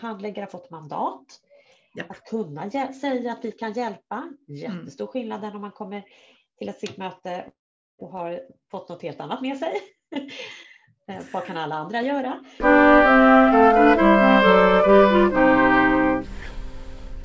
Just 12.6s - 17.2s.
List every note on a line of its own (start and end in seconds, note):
12.60 13.03 B3
12.60 13.05 D4
12.60 13.51 G4
12.60 13.06 D5
13.03 13.48 C4
13.03 13.74 C4
13.03 13.51 E5
13.51 13.96 A3
13.51 13.74 A4
13.51 13.95 F5
13.74 13.95 D4
13.74 13.97 B4
13.95 14.44 G3
13.95 14.17 E4
13.95 14.82 C5
13.95 14.40 E5
14.18 14.41 C4
14.40 14.84 F#3
14.40 14.85 A4
14.40 15.30 D5
14.82 15.29 G3
14.82 15.07 G4
14.82 15.27 B4
15.10 15.30 F4
15.30 16.23 C3
15.30 16.21 D#4
15.30 16.24 G4
15.30 16.20 C5